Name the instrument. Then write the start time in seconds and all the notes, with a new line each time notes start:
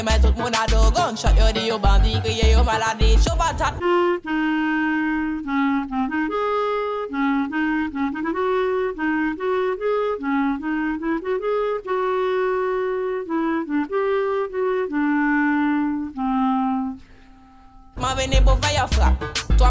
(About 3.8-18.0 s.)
clarinet
3.80 F4
4.24 D#4
5.44 C#4
5.88 C4
6.08 D#4
6.29 G#4
7.09 C#4
7.49 D#4
7.91 C#4
8.12 D#4
8.23 E4
8.33 F#4
8.94 D#4
9.36 F#4
9.77 G#4
10.18 C#4
10.58 D#4
10.98 E4
11.21 F#4
11.39 G#4
11.85 F#4
13.25 E4
13.65 D4
13.89 G4
14.49 F#4
14.88 D4
16.14 C4